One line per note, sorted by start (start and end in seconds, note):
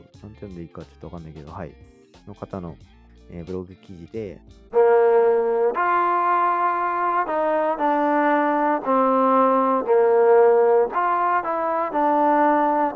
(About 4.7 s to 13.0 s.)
4.73 5.74 A#3
5.74 7.26 F4
7.26 7.78 D#4
7.78 8.81 D4
8.84 9.84 C4
9.84 10.88 A#3
10.94 11.43 F4
11.43 11.91 E4
11.91 12.95 D4